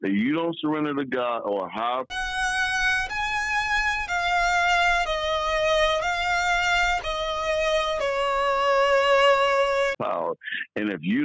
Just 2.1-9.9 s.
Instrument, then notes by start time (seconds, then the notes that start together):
violin
2.10 F#5
3.09 G#5
4.07 F5
5.06 D#5
6.02 F5
7.03 D#5
7.99 C#5